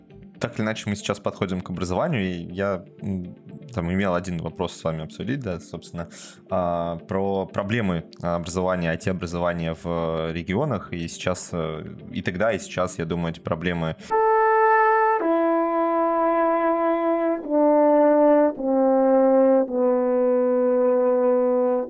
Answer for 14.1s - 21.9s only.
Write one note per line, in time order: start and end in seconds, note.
14.10 15.20 A4
15.20 17.42 E4
17.43 18.54 D4
18.57 19.67 C4
19.67 21.89 B3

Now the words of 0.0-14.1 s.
так или иначе мы сейчас подходим к образованию, и я там имел один вопрос с вами обсудить, да, собственно, а, про проблемы образования, IT-образования в регионах, и сейчас, э, и тогда, и сейчас, я думаю, эти проблемы